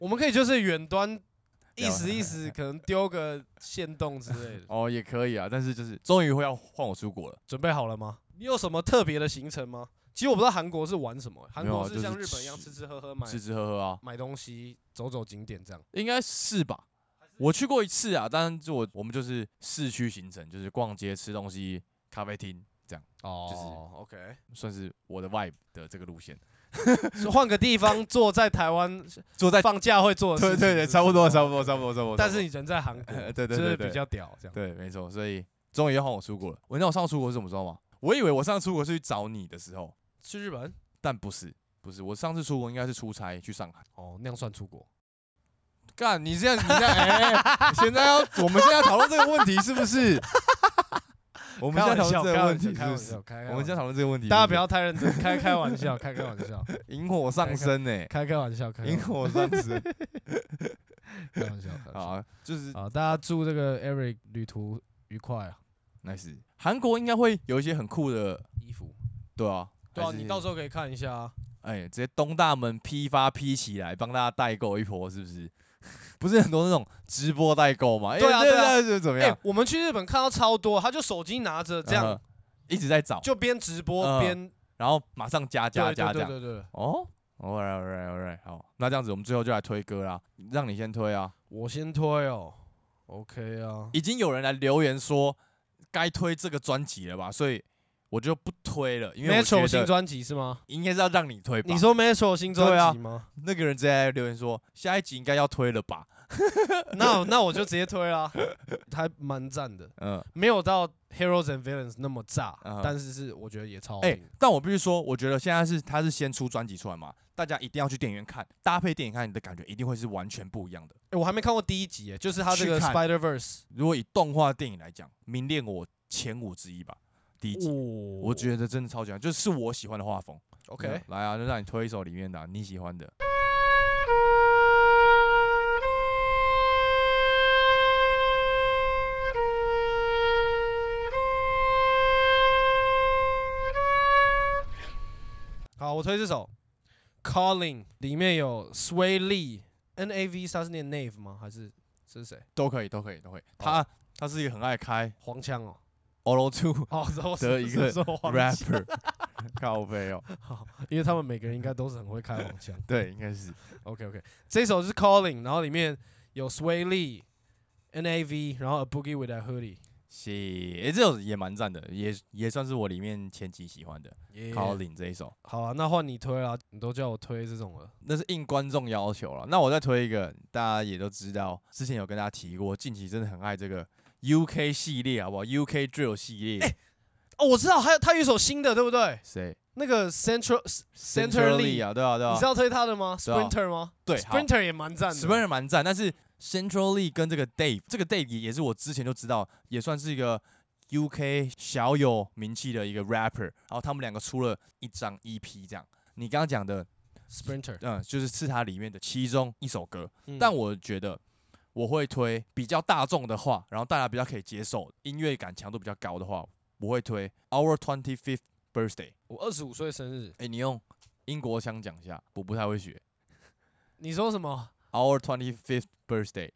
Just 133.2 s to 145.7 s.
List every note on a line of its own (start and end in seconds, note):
133.20 134.07 C#5
134.07 135.81 A#4
135.81 139.34 C5
139.34 141.10 A#4
141.12 143.73 C5
143.73 144.61 C#5